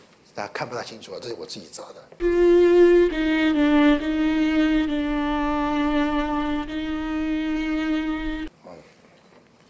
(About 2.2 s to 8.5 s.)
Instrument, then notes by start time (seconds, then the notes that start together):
viola
2.20 F4
3.11 D#4
3.54 D4
4.00 D#4
4.87 D4
6.67 D#4